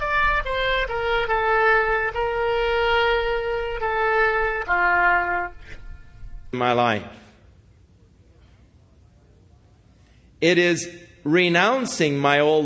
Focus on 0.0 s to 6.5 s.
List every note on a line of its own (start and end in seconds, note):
0.00 0.42 D5
0.45 0.87 C5
0.88 1.28 A#4
1.28 2.12 A4
2.14 3.80 A#4
3.80 4.65 A4
4.67 5.51 F4